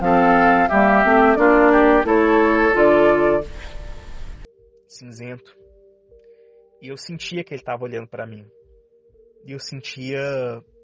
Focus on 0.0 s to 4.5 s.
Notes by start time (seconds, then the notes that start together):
0.00 F3 C4 A4 F5
0.68 G3 A#3 G4 E5
1.04 A3 C4
1.35 A#3 D4 F4 D5
1.72 G4
2.03 A3 E4 A4 C#5
2.73 D3 F4 D5